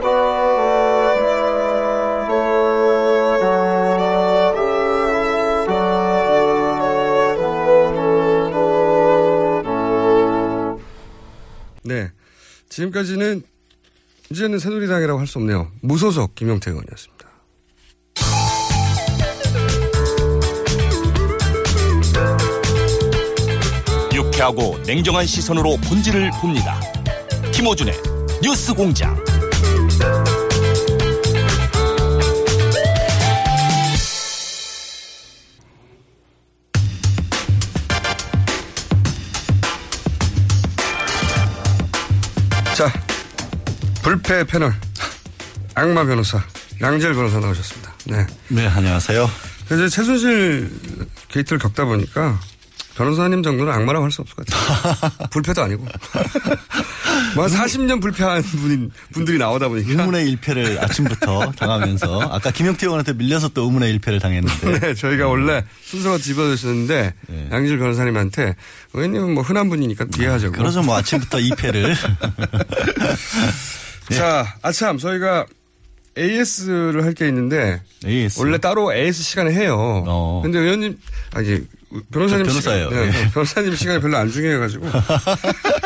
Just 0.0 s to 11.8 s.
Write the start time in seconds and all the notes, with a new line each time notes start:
0.00 B3 F#4 B4 D5
0.55 A3
1.14 G#3 E4
2.26 A3 A4 C#5
3.40 F#3 F#4
3.98 D5
4.54 C#3 G4 E5
5.11 E4
5.66 F#3 F#4 D5
6.25 D3
6.79 C#5
7.36 E3 B3 B4
7.94 C#4 A4
8.51 D4 G#4 B4
9.62 A2 C#4 E4 A4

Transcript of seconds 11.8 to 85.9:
네. 지금까지는 이제는 새누리당이라고 할 수 없네요. 무소속 김용태 의원이었습니다 유쾌하고 냉정한 시선으로 본질을 봅니다. 김호준의 뉴스 공장. 자, 불패 패널 악마 변호사 양재열 변호사 나오셨습니다. 네. 네, 안녕하세요. 이제 최순실 게이트를 겪다 보니까 변호사님 정도는 악마라고 할 수 없을 것 같아요. 불패도 아니고. 뭐 40년 불패한 분인, 분들이 나오다 보니까. 의문의 일패를 아침부터 당하면서 아까 김영태 의원한테 밀려서 또 의문의 일패를 당했는데. 네, 저희가 원래 순서가 집어졌었는데 네. 양질 변호사님한테 의원님은 뭐 흔한 분이니까 뒤에 하자고. 그러죠. 뭐 아침부터 2패를. 자, 아참 저희가 AS를 할 게 있는데 AS. 원래 따로 AS 시간에 해요. 근데 의원님 아 이제 변호사님 저 변호사예요. 시간, 네, 예. 변호사님 시간이 별로 안 중요해가지고